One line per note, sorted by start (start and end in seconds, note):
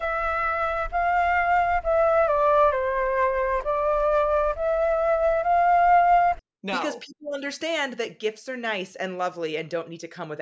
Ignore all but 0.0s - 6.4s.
0.00 0.88 E5
0.91 1.82 F5
1.83 2.27 E5
2.27 2.71 D5
2.71 3.62 C5
3.64 4.55 D5
4.55 5.43 E5
5.43 6.34 F5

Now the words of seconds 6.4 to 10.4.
No. Because people understand that gifts are nice and lovely and don't need to come with